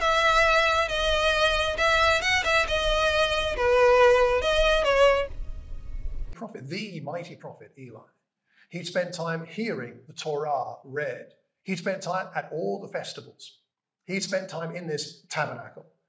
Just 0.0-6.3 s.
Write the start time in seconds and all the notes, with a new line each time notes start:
0.00 E5
0.88 D#5
1.77 E5
2.21 F#5
2.44 E5
2.67 D#5
3.56 B4
4.41 D#5
4.83 C#5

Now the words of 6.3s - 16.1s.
prophet, the mighty prophet Eli. He'd spent time hearing the Torah read. He'd spent time at all the festivals. He'd spent time in this tabernacle.